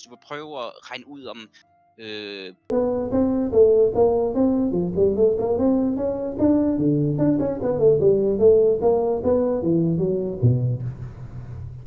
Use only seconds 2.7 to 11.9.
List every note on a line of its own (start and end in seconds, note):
2.70 3.11 B3
3.11 3.51 C4
3.52 3.92 A3
3.94 4.34 A#3
4.34 4.71 C4
4.71 4.91 F3
4.96 5.16 G3
5.16 5.36 A3
5.38 5.58 A#3
5.58 5.96 C4
5.96 6.37 C#4
6.39 6.78 D4
6.78 7.18 D3
7.18 7.38 D4
7.39 7.59 C#4
7.62 7.79 B3
7.79 7.99 A3
8.00 8.38 G3
8.38 8.79 A3
8.81 9.22 A#3
9.23 9.62 B3
9.62 9.98 E3
9.98 10.38 F#3
10.42 10.82 B2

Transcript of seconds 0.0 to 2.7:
du vil prøve at regne ud om øh,